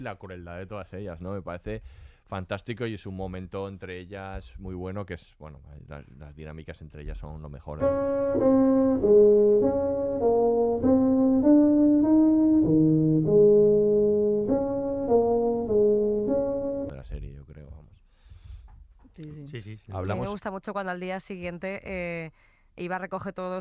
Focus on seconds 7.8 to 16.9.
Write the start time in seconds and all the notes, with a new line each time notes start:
7.80 C#4
8.39 C4
9.01 G#3
9.61 C#4
10.20 A#3
10.82 C4
11.43 D4
12.02 D#4
12.63 D#3
13.25 G#3
14.48 C#4
15.08 A#3
15.67 G#3
16.27 C#4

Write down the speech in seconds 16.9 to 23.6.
de la serie, yo creo, vamos. Sí, sí. sí, A mí me Hablamos gusta mucho cuando al día siguiente eh, Iba recoge todo,